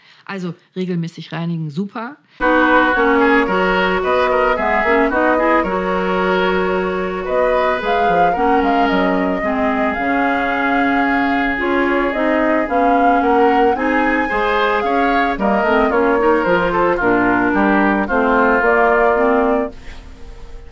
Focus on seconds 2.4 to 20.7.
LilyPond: <<
  \new Staff \with { instrumentName = "flute" } { \time 4/4 \tempo 4 = 111 b'4 cis''2 dis''4 | e''4 dis''4 cis''2~ | cis''4 dis''4 f''4 fis''8 f''8 | dis''2 f''2~ |
f''4 cis''4 dis''4 f''4 | fis''4 gis''2 f''4 | dis''4 cis''4 c''4 ais'4~ | ais'4 c''4 d''2 | }
  \new Staff \with { instrumentName = "oboe" } { \time 4/4 fis'4. gis'8 ais'4 b'8 ais'8 | gis'4 fis'8 gis'8 ais'2~ | ais'4 b'2 ais'4~ | ais'4 gis'2.~ |
gis'1 | ais'4 gis'4 c''4 cis''4 | ais'4 f'8 ais'4 a'8 f'4 | g'4 f'2. | }
  \new Staff \with { instrumentName = "clarinet" } { \time 4/4 dis'4 cis'4 fis'2 | b8 cis'8 dis'8 e'8 fis'2~ | fis'2 gis'4 cis'4~ | cis'4 c'4 cis'2~ |
cis'4 f'4 dis'4 cis'4~ | cis'4 dis'4 gis'2 | ais8 c'8 cis'8 dis'8 f'4 d'4~ | d'4 c'4 ais4 c'4 | }
  \new Staff \with { instrumentName = "bassoon" } { \time 4/4 b4 ais4 fis4 b4 | gis8 ais8 b4 fis2~ | fis4 b4 gis8 f8 ais8 gis8 | fis4 gis4 cis2~ |
cis4 cis'4 c'4 b4 | ais4 c'4 gis4 cis'4 | g8 a8 ais4 f4 ais,4 | g4 a4 ais2 | }
>>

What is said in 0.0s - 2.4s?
Also regelmäßig reinigen, super,